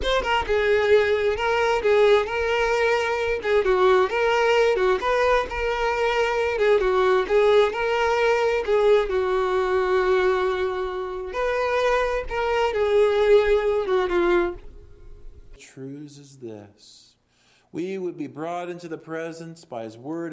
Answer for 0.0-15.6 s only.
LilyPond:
\new Staff \with { instrumentName = "violin" } { \time 4/4 \tempo 4 = 132 c''8 ais'8 gis'2 ais'4 | gis'4 ais'2~ ais'8 gis'8 | fis'4 ais'4. fis'8 b'4 | ais'2~ ais'8 gis'8 fis'4 |
gis'4 ais'2 gis'4 | fis'1~ | fis'4 b'2 ais'4 | gis'2~ gis'8 fis'8 f'4 | }